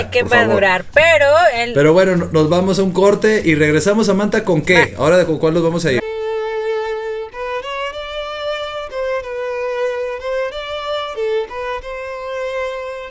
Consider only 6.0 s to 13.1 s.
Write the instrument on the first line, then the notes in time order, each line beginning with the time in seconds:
violin
6.00 A4
7.33 B4
7.62 C#5
7.92 D5
8.90 C5
9.22 B4
10.19 C5
10.51 D5
11.15 A4
11.49 B4
11.82 C5